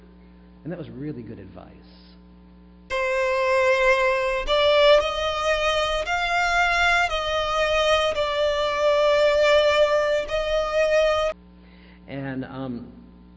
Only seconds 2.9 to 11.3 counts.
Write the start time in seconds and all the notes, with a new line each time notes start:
2.90 C5
4.47 D5
5.00 D#5
6.05 F5
7.09 D#5
8.14 D5
10.28 D#5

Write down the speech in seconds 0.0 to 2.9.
And that was really good advice.